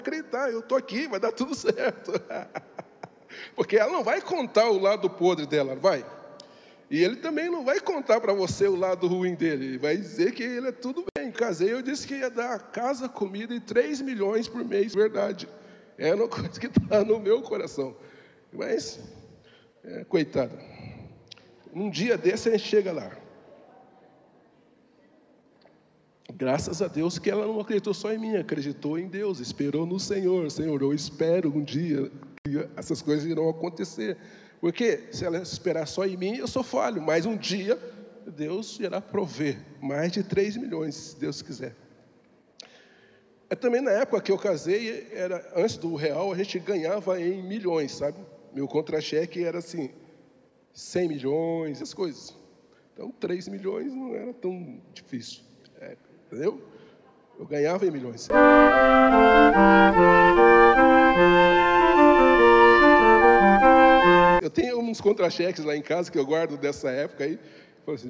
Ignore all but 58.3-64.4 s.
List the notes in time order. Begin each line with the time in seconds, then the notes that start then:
58.30 B3 D4 G4 D5
58.71 C4 E5
59.10 A3 C5 F5
59.32 D4
59.51 G3 E4 A#4 G5
59.91 F3 F4 A4 A5
60.35 A#3 D5 G5
60.73 C4 E4 C5
61.14 F3 F4 A5
61.57 F4
61.79 E4
61.95 D4 D5
62.16 C4
62.36 A#3 A#5
62.80 D4 A5
62.99 A3
63.20 A#3 G5
63.39 G3
63.59 C4 E4 C5
64.00 F3 F4 A5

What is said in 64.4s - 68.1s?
Eu tenho uns contra-cheques lá em casa que eu guardo dessa época aí. Eu falei assim,